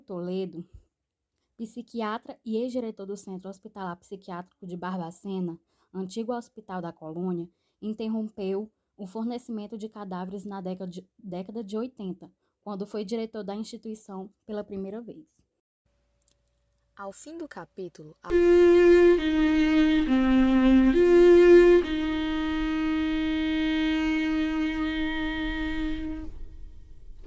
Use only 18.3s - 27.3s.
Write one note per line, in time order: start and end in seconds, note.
18.30 19.18 F4
19.18 20.06 D#4
20.06 20.94 C4
20.94 21.82 F4
21.83 26.24 D#4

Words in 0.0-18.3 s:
Toledo, psiquiatra e ex-diretor do Centro Hospitalar Psiquiátrico de Barbacena, antigo Hospital da Colônia, interrompeu o fornecimento de cadáveres na década de, década de 80, quando foi diretor da instituição pela primeira vez. Ao fim do capítulo, a